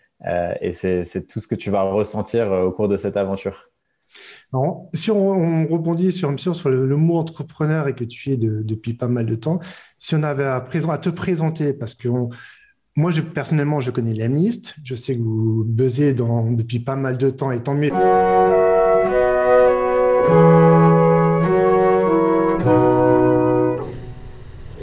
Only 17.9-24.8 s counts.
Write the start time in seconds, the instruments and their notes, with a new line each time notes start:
17.90 double bass F#3, saxophone F#4, horn A#4, flute F#5
18.50 flute E5
19.07 double bass B3, horn B4, flute D#5
19.66 flute C#5
20.25 double bass E3, saxophone G#4
21.42 double bass F#3, saxophone F#4, horn A#4
22.03 saxophone E4
22.62 double bass B2, saxophone D#4, horn F#4, flute B4